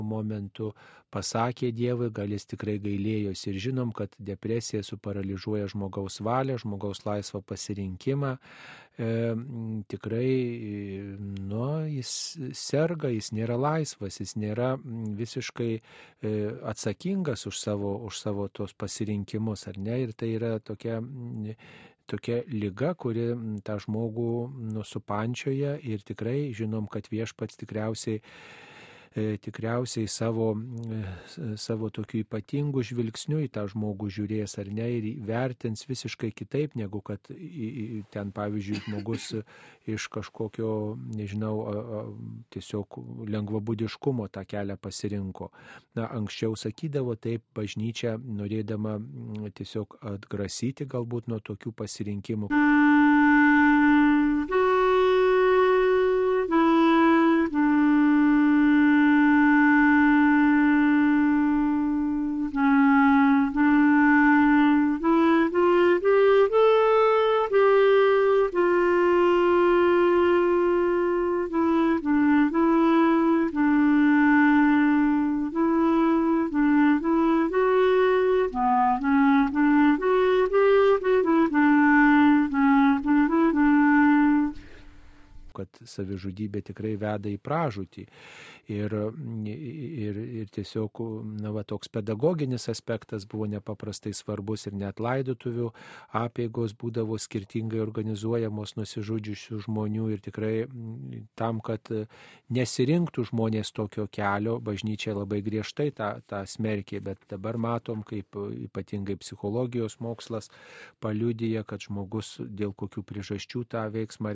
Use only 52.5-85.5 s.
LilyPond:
\new Staff \with { instrumentName = "clarinet" } { \time 4/4 \tempo 4 = 60 d'2 fis'2 | e'4 d'2.~ | d'2 cis'4 d'4~ | d'8 e'8 f'8 g'8 a'4 g'4 |
f'2. e'8 d'8 | e'4 d'2 e'4 | d'8 e'8 fis'4 b8 cis'8 d'8 fis'8 | g'8 fis'16 e'16 d'4 cis'8 d'16 e'16 d'4 | }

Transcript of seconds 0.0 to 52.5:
momentu pasakė Dievui, gal jis tikrai gailėjosi ir žinom, kad depresija suparaližuoja žmogaus valią, žmogaus laisvą pasirinkimą, e, tikrai, nu, jis serga, jis nėra laisvas, jis nėra visiškai e, atsakingas už savo, už savo tos pasirinkimus, ar ne? Ir tai yra tokia tokia lyga, kuri tą žmogų nusupančioje ir tikrai žinom, kad viešpats tikriausiai e, tikriausiai savo, e, savo tokiu ypatingu žvilgsniu į tą žmogų žiūrės ar ne ir vertins visiškai kitaip, negu kad ten, pavyzdžiui, žmogus iš kažkokio, nežinau, tiesiog lengvabudiškumo tą kelią pasirinko. Na, anksčiau sakydavo taip, bažnyčia norėdama tiesiog atgrasyti galbūt nuo tokių pasirinkimų,